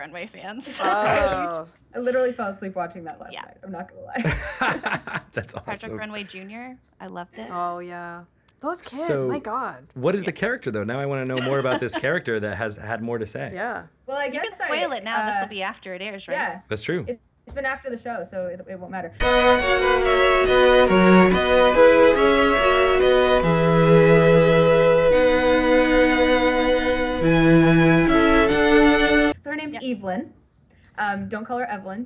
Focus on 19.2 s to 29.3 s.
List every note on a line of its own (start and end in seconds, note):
19.20 19.59 B3
19.20 19.62 B4
19.20 19.60 D#5
19.20 20.04 F#5
19.59 20.44 A#3
19.59 21.73 F#4
19.59 19.80 C#5
19.80 20.01 B4
20.04 20.47 C#5
20.04 20.46 E5
20.46 20.89 B3
20.46 20.86 B4
20.46 20.88 D#5
20.86 21.31 F#3
20.86 21.28 A#4
20.86 21.31 C#5
21.29 21.74 B3
21.29 22.14 B4
21.29 21.75 D#5
21.73 22.15 E4
21.73 22.58 G#4
21.73 22.15 B4
22.15 22.57 C#4
22.15 22.99 C#5
22.15 23.00 E5
22.57 22.99 A#3
22.57 23.42 F#4
22.99 23.42 B3
22.99 28.06 B4
22.99 23.42 D#5
23.42 25.11 E3
23.42 25.10 G#4
23.42 25.11 E5
25.10 27.21 B3
25.10 27.21 D#4
25.10 27.22 F#5
27.21 28.05 E3
27.21 28.48 E4
27.21 28.08 G#5
28.07 28.49 C#4
28.07 29.32 A4
28.07 28.48 E5
28.48 29.32 D4
28.48 29.32 F#5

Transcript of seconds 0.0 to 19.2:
Runway fans. Oh, I literally fell asleep watching that last Yeah. night. I'm not gonna lie. That's awesome. Project. Runway Junior. I loved it. oh yeah. Those kids, So- my God. What is the character though? Now I want to know more about this character that has had more to say. Yeah. well, I You can spoil I, it now. this uh, will be after it airs, right? Yeah, That's true. it, it's been after the show, so it, it won't matter.